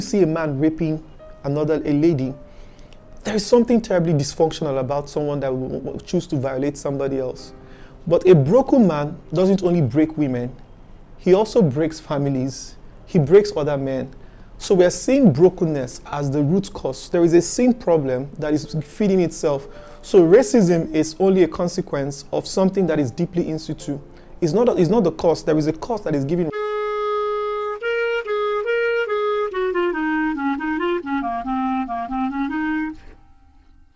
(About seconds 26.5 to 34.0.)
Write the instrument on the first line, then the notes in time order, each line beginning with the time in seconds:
clarinet
26.50 G#4
27.81 A#4
28.25 G#4
28.64 A#4
29.06 G#4
29.51 F#4
29.73 F4
29.93 D#4
30.35 C#4
30.58 D#4
30.78 F4
31.03 C#4
31.22 A#3
31.44 C4
31.86 A#3
32.08 C4
32.29 C#4
32.48 D#4